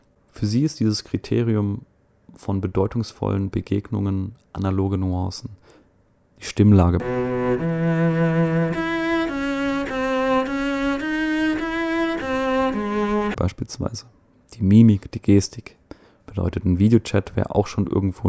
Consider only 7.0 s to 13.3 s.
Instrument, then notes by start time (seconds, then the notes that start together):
cello
7.00 B2
7.58 E3
8.74 E4
9.28 C#4
9.89 C4
10.46 C#4
11.00 D#4
11.59 E4
12.20 C4
12.73 G#3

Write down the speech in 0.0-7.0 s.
Für sie ist dieses Kriterium von bedeutungsvollen Begegnungen analoge Nuancen. Die Stimmlage